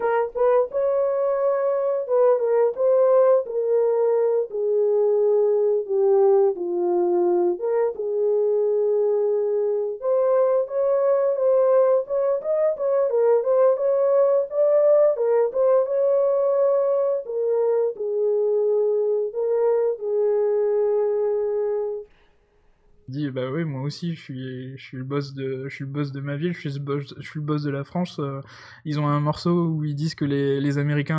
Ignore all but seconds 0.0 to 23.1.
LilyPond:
\new Staff \with { instrumentName = "horn" } { \time 4/4 \tempo 4 = 87 ais'8 b'8 cis''2 b'8 ais'8 | c''4 ais'4. gis'4.~ | gis'8 g'4 f'4. ais'8 gis'8~ | gis'2~ gis'8 c''4 cis''8~ |
cis''8 c''4 cis''8 dis''8 cis''8 ais'8 c''8 | cis''4 d''4 ais'8 c''8 cis''4~ | cis''4 ais'4 gis'2 | ais'4 gis'2. | }